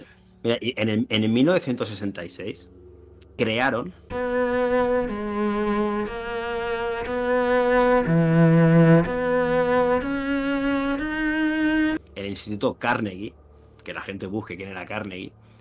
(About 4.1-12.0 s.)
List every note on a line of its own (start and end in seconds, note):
4.10 5.08 B3
5.08 6.06 G#3
6.06 7.05 A#3
7.06 8.04 B3
8.06 9.04 E3
9.05 10.01 B3
10.01 10.99 C#4
10.99 11.97 D#4